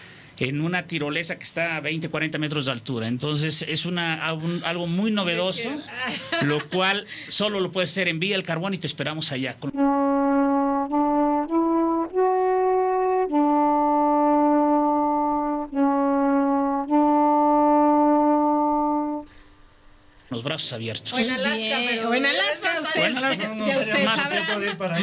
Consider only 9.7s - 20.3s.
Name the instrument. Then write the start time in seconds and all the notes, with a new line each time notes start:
saxophone
9.70 C#4
10.87 D4
11.46 E4
12.09 F#4
13.26 D4
15.68 C#4
16.86 D4